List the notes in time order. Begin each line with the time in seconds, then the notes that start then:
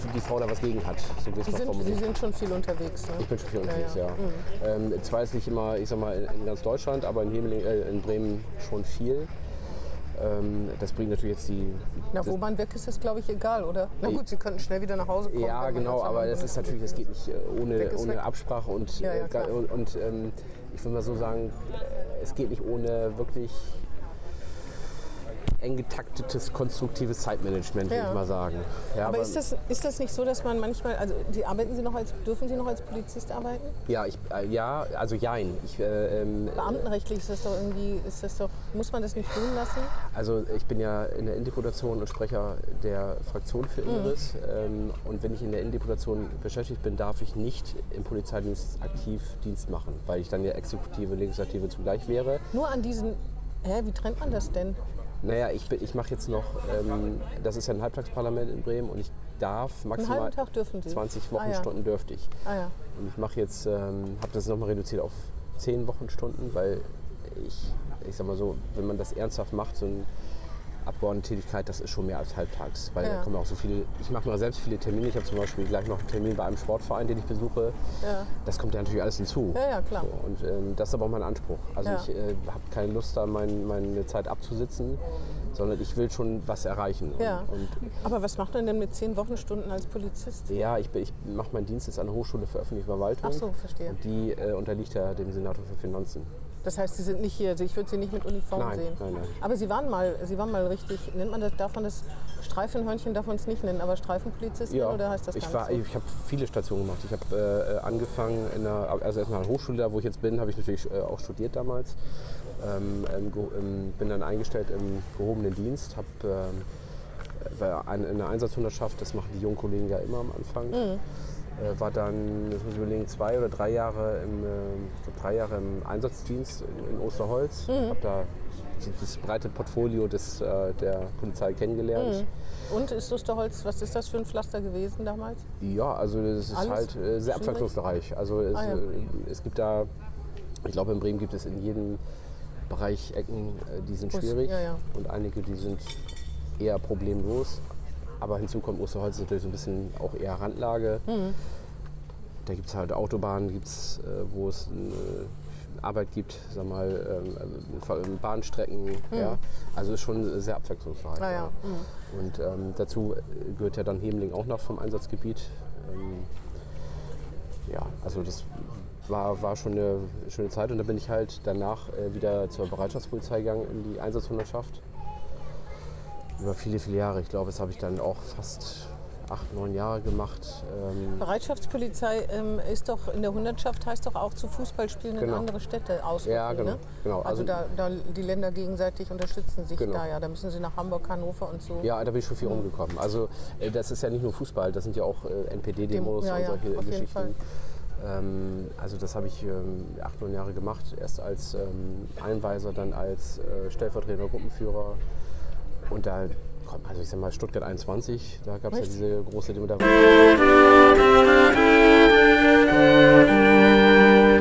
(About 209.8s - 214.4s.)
209.80 A3 E4 A4 C5
210.36 B3 D4 G4 D5
210.97 C4 E5
211.24 D4 F5
211.52 C#4 E4 A4 G5
212.09 D4
212.40 A#4
212.66 D3 C5 F#5
213.27 G3 A#4 G5